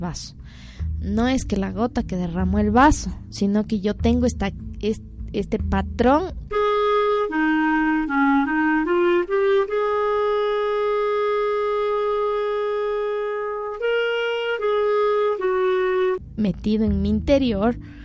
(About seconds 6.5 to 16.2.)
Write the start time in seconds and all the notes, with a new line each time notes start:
6.51 G#4
7.29 D#4
8.07 C#4
8.45 D#4
8.85 F4
9.27 G4
9.67 G#4
13.80 A#4
14.59 G#4
15.38 F#4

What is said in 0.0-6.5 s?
vaso. No es que la gota que derramó el vaso, sino que yo tengo esta, este patrón